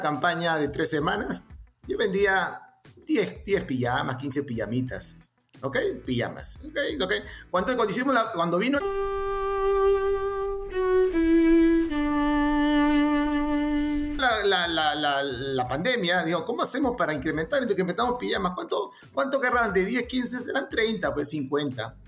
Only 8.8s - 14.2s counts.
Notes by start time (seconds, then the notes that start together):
8.80 G4
10.71 F#4
11.13 E4
11.89 D4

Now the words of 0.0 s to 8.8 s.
campaña de tres semanas? Yo vendía 10, 10 pijamas, 15 pijamitas. ¿Ok? Pijamas. ¿Ok? okay. Cuando, cuando, hicimos la, cuando vino